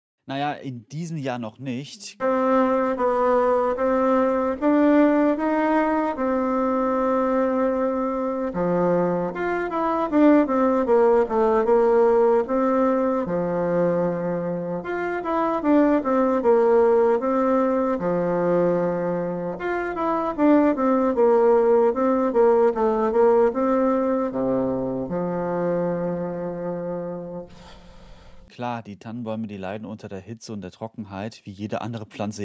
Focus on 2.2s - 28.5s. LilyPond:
\new Staff \with { instrumentName = "bassoon" } { \time 4/4 \tempo 4 = 76 c'4 b4 c'4 d'4 | dis'4 c'2. | f4 f'8 e'8 d'8 c'8 ais8 a8 | ais4 c'4 f2 |
f'8 e'8 d'8 c'8 ais4 c'4 | f2 f'8 e'8 d'8 c'8 | ais4 c'8 ais8 a8 ais8 c'4 | c4 f2. | }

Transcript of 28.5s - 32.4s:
Klar, die Tannenbäume, die leiden unter der Hitze und der Trockenheit, wie jede andere Pflanze